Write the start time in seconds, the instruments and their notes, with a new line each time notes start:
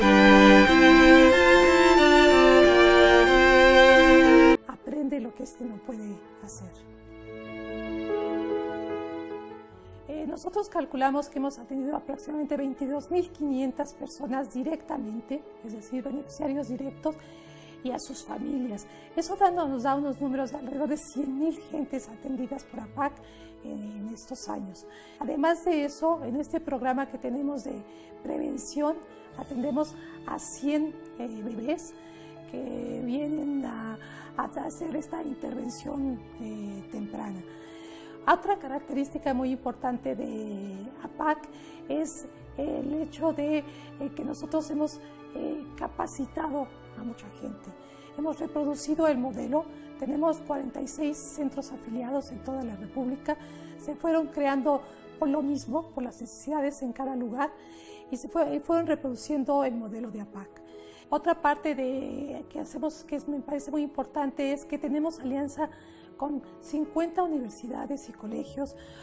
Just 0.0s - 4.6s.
0.00 cello G3, viola D4, violin B4 G5
0.65 cello C4, viola E4, violin C5
1.31 cello F4, viola F4, violin A5
1.65 cello E4
1.96 cello D4, violin D5
2.30 cello C4
2.64 cello A#3, violin G5
3.25 cello C4, violin C5
3.95 viola E4
4.23 violin A#4